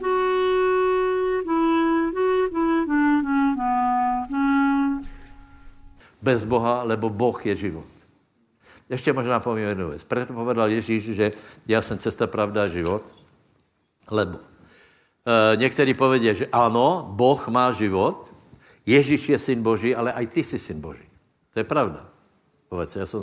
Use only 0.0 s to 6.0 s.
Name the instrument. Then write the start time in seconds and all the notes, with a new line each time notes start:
clarinet
0.00 F#4
1.44 E4
2.12 F#4
2.51 E4
2.86 D4
3.22 C#4
3.55 B3
4.29 C#4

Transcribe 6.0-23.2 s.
bez Boha, lebo Boh je život. Ještě možná povím jednu věc. Proto povedal Ježíš, že já jsem cesta, pravda život, lebo e, někteří povedí, že ano, Boh má život, Ježíš je syn Boží, ale aj ty jsi syn Boží. To je pravda. Povedz, já jsem